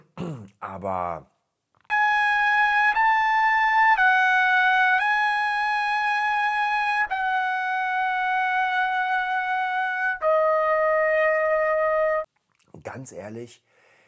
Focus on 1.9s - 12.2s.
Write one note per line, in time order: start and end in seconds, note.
1.90 2.93 G#5
2.94 3.97 A5
3.97 4.99 F#5
4.99 7.06 G#5
7.09 10.19 F#5
10.21 12.24 D#5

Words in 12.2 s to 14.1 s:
ganz ehrlich,